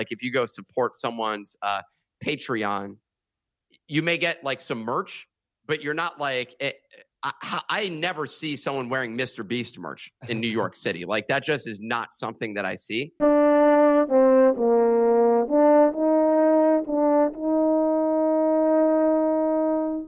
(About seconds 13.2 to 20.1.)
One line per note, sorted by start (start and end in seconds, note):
13.20 14.08 D4
14.08 14.54 C4
14.56 15.48 A#3
15.48 15.92 D4
15.92 16.84 D#4
16.86 17.32 D4
17.33 20.07 D#4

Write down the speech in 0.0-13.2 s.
Like if you go support someone's uh, Patreon, you may get like some merch, but you're not like it, eh, I, I, never see someone wearing Mr. Beast merch in New York City. Like that just is not something that I see.